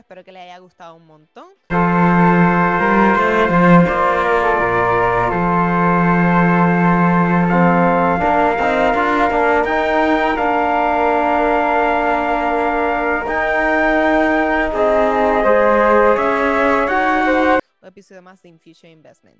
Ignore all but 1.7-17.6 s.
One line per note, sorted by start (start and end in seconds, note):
1.70 2.78 F3
1.70 7.49 F4
1.70 2.79 A4
1.70 3.84 C5
2.79 3.15 G3
2.79 3.15 A#4
3.15 3.49 A3
3.15 4.23 C5
3.49 3.85 F3
3.87 4.59 A#3
3.87 5.30 D5
4.23 4.41 A#4
4.42 4.59 A4
4.59 5.31 A#2
4.59 5.29 A#4
5.29 8.21 F3
5.29 8.19 A4
5.29 7.47 C5
7.48 8.18 C4
7.48 9.65 F5
8.18 8.58 A#3
8.18 8.55 D4
8.18 14.70 A#4
8.58 8.94 C4
8.58 8.95 D#4
8.94 9.30 D4
8.94 9.31 F4
9.30 9.64 A#3
9.30 9.67 D4
9.64 10.36 D#4
9.64 10.36 G5
10.36 13.26 A#3
10.36 13.25 D4
10.36 13.25 F5
13.26 15.43 D#4
13.26 14.71 D#4
13.26 14.71 G5
14.72 15.44 C4
14.72 15.44 G#4
14.72 16.16 D#5
15.44 16.16 G#3
15.44 16.90 G#4
15.44 16.14 C5
16.14 16.87 C#4
16.14 17.23 C#5
16.14 16.88 E5
16.87 17.59 D#4
16.87 17.60 F#4
16.87 17.60 F#5
17.26 17.60 C5